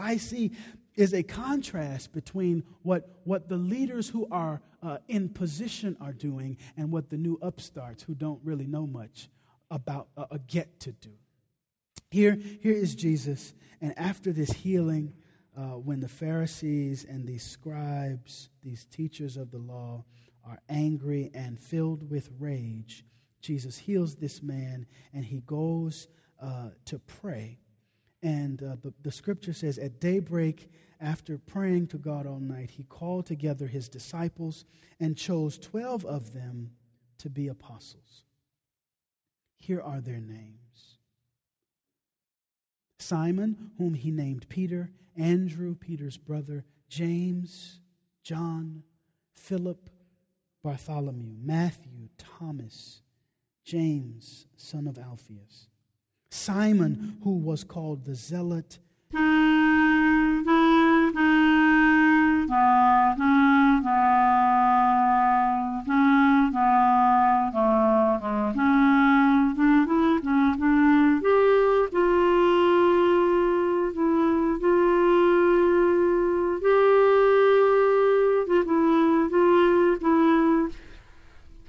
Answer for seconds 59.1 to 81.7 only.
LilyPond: \new Staff \with { instrumentName = "clarinet" } { \time 4/4 \tempo 4 = 89 dis'2 e'4 dis'4~ | dis'4 b4 cis'4 b4~ | b2 cis'4 b4~ | b8 a4 gis8 cis'4. d'8 |
e'8 cis'8 d'4 g'4 f'4~ | f'2 e'4 f'4~ | f'2 g'2~ | g'8. f'16 e'4 f'4 e'4 | }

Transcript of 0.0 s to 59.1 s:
I see is a contrast between what, what the leaders who are uh, in position are doing and what the new upstarts who don't really know much about uh, get to do. Here, here is Jesus, and after this healing, uh, when the Pharisees and these scribes, these teachers of the law, are angry and filled with rage, Jesus heals this man and he goes uh, to pray. And uh, the, the scripture says, At daybreak, after praying to God all night, he called together his disciples and chose 12 of them to be apostles. Here are their names Simon, whom he named Peter, Andrew, Peter's brother, James, John, Philip, Bartholomew, Matthew, Thomas, James, son of Alphaeus, Simon, who was called the Zealot,